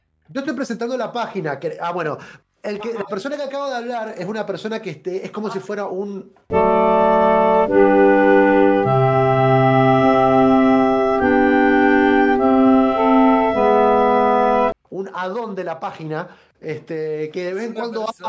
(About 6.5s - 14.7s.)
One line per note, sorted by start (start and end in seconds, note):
6.50 7.67 F#3
6.50 7.67 A3
6.50 7.68 A4
6.50 7.68 D5
7.67 8.84 G3
7.67 8.83 D4
7.67 12.94 G4
7.67 8.84 B4
8.83 10.00 C3
8.83 11.18 C4
8.83 11.19 E5
10.00 11.18 C4
11.19 12.37 B3
11.19 12.37 D4
11.19 12.37 G5
12.37 13.53 C4
12.37 14.72 E5
12.94 13.53 A4
13.53 14.71 G#3
13.53 14.71 B3
13.53 14.71 B4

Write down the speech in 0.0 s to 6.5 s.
Yo estoy presentando la página. Que, ah, bueno, el que, la persona que acaba de hablar es una persona que este, es como si fuera un,